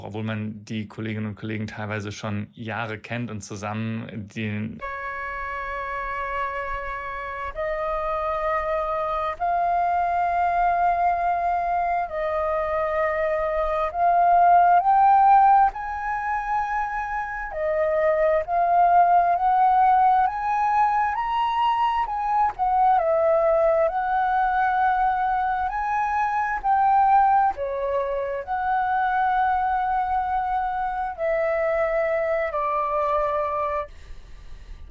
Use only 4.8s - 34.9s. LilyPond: \new Staff \with { instrumentName = "flute" } { \time 4/4 \tempo 4 = 66 cis''2. dis''4~ | dis''4 f''2. | dis''2 f''4 g''4 | gis''2 dis''4 f''4 |
fis''4 gis''4 ais''4 gis''8 fis''8 | e''4 fis''2 gis''4 | g''4 cis''4 fis''2~ | fis''4 e''4. d''4. | }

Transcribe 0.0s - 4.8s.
obwohl man die Kolleginnen und Kollegen teilweise schon Jahre kennt und zusammen den